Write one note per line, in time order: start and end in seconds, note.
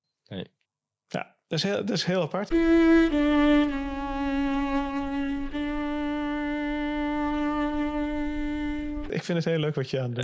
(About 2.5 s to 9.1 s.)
2.51 3.11 E4
3.11 3.69 D4
3.69 5.49 C#4
5.52 9.10 D4